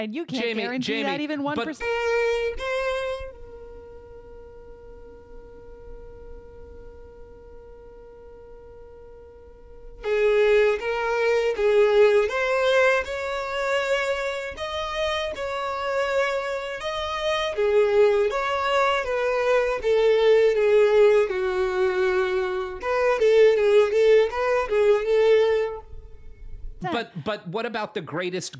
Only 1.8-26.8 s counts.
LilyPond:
\new Staff \with { instrumentName = "violin" } { \time 4/4 \tempo 4 = 80 ais'4 c''4 ais'2~ | ais'1~ | ais'2. gis'4 | ais'4 gis'4 c''4 cis''4~ |
cis''4 dis''4 cis''2 | dis''4 gis'4 cis''4 b'4 | a'4 gis'4 fis'2 | b'8 a'8 gis'8 a'8 b'8 gis'8 a'4 | }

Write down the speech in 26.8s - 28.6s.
but but what about the greatest